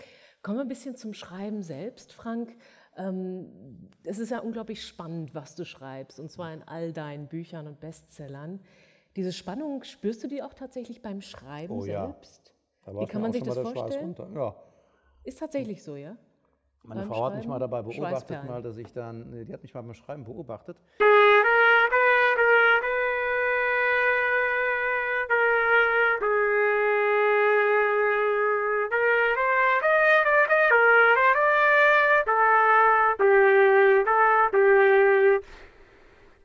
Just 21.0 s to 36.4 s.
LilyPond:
\new Staff \with { instrumentName = "trumpet" } { \time 4/4 \tempo 4 = 133 gis'4 ais'4 b'4 ais'4 | b'1~ | b'4. ais'2 gis'8~ | gis'1~ |
gis'4. ais'4 c''4 dis''8~ | dis''8 d''8 dis''8 ais'4 c''8 d''4~ | d''4 a'2 g'4~ | g'4 a'4 g'2 | }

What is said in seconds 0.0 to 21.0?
Kommen wir ein bisschen zum Schreiben selbst, Frank. Ähm, es ist ja unglaublich spannend, was du schreibst, und zwar in all deinen Büchern und Bestsellern. Diese Spannung, spürst du die auch tatsächlich beim Schreiben oh, selbst? Ja. Wie kann man sich das vorstellen? Ja. Ist tatsächlich so, ja? Meine Frau hat mich Schreiben? mal dabei beobachtet, mal, dass ich dann, die hat mich mal beim Schreiben beobachtet